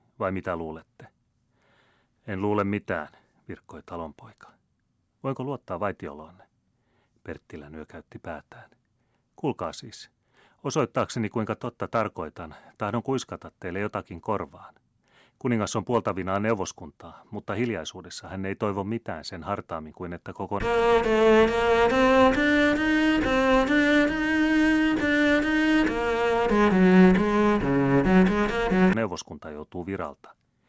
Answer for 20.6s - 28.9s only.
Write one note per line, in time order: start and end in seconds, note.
20.60 21.04 A#3
21.04 21.48 A3
21.48 21.90 A#3
21.90 22.34 C4
22.34 22.76 D4
22.76 23.20 D#4
23.24 23.67 C4
23.67 24.08 D4
24.08 24.96 D#4
25.00 25.43 D4
25.43 25.86 D#4
25.87 26.49 A#3
26.49 26.71 G#3
26.71 27.15 F#3
27.17 27.60 G#3
27.61 28.04 C#3
28.04 28.26 F#3
28.28 28.49 G#3
28.49 28.70 A#3
28.70 28.92 F#3